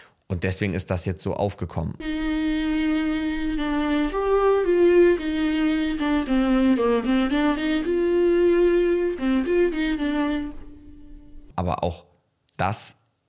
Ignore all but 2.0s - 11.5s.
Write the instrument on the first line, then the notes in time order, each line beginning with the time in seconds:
viola
2.00 D#4
3.57 D4
4.12 G4
4.64 F4
5.18 D#4
5.98 D4
6.27 C4
6.77 A#3
7.04 C4
7.30 D4
7.56 D#4
7.84 F4
9.18 C4
9.45 F4
9.72 D#4
9.97 D4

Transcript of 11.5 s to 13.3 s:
Aber auch das